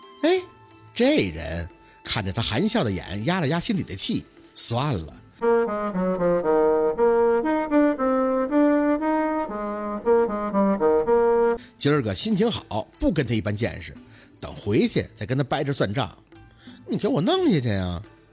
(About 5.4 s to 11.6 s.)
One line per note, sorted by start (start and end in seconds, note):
5.41 5.66 A#3
5.66 5.92 G#3
5.93 6.17 F#3
6.17 6.42 F3
6.42 6.93 D#3
6.96 7.42 A#3
7.42 7.68 D#4
7.69 7.95 D4
7.97 8.48 C4
8.49 8.99 D4
8.99 9.48 D#4
9.48 9.99 G#3
10.04 10.27 A#3
10.27 10.51 G#3
10.51 10.77 G3
10.78 11.04 D#3
11.05 11.56 A#3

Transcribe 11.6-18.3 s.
今儿个心情好，不跟他一般见识，等回去再跟他掰着算账。你给我弄下去呀！